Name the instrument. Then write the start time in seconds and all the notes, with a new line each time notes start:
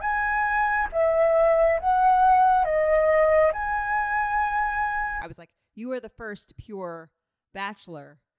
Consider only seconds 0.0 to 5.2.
flute
0.00 G#5
0.92 E5
1.79 F#5
2.64 D#5
3.52 G#5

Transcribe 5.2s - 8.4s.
I was like, you are the first pure Bachelor